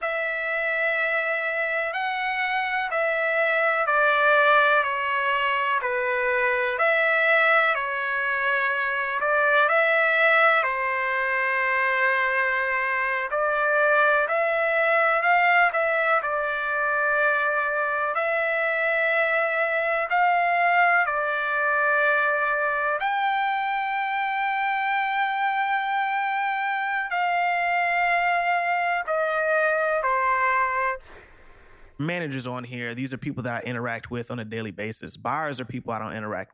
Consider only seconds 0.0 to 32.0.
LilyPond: \new Staff \with { instrumentName = "trumpet" } { \time 4/4 \tempo 4 = 62 e''2 fis''4 e''4 | d''4 cis''4 b'4 e''4 | cis''4. d''8 e''4 c''4~ | c''4.~ c''16 d''4 e''4 f''16~ |
f''16 e''8 d''2 e''4~ e''16~ | e''8. f''4 d''2 g''16~ | g''1 | f''2 dis''4 c''4 | }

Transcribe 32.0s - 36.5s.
managers on here, these are people that I interact with on a daily basis. Buyers are people I don't interact